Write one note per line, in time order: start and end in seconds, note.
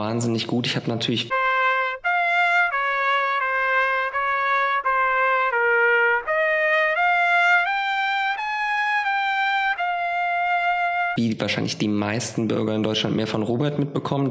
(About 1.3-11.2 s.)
1.30 2.00 C5
2.04 2.71 F5
2.71 3.40 C#5
3.40 4.11 C5
4.12 4.83 C#5
4.84 5.51 C5
5.51 6.22 A#4
6.26 6.95 D#5
6.95 7.65 F5
7.65 8.36 G5
8.37 9.04 G#5
9.04 9.75 G5
9.77 11.16 F5